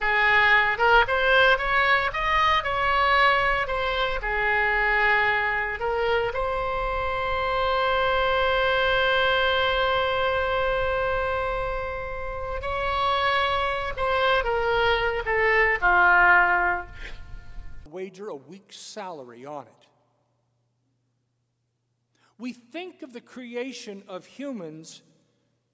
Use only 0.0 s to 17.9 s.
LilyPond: \new Staff \with { instrumentName = "oboe" } { \time 4/4 \tempo 4 = 114 gis'4. ais'8 c''4 cis''4 | dis''4 cis''2 c''4 | gis'2. ais'4 | c''1~ |
c''1~ | c''1 | cis''2~ cis''8 c''4 ais'8~ | ais'4 a'4 f'2 | }